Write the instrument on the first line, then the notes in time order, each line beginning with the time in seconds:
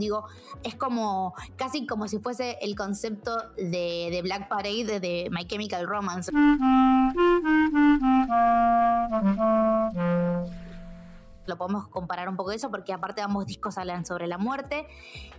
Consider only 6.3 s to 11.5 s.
clarinet
6.30 D4
6.57 C4
7.14 F4
7.40 D#4
7.71 D4
7.98 C4
8.26 A#3
9.09 A3
9.20 G3
9.36 A3
9.91 F3